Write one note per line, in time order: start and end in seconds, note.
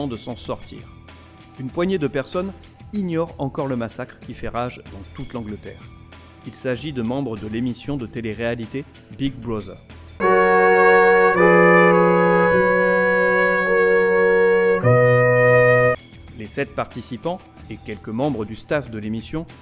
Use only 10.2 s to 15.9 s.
10.20 11.33 F#3
10.20 11.36 F#4
10.20 11.35 A#4
10.20 11.35 C#5
11.33 12.49 F3
11.33 12.51 G#4
11.33 13.65 B4
11.33 11.92 D5
11.92 14.80 C#5
12.51 14.82 F#3
12.51 15.95 F#4
13.66 14.82 A#4
14.82 15.95 B2
14.82 15.95 B4
14.82 15.95 D#5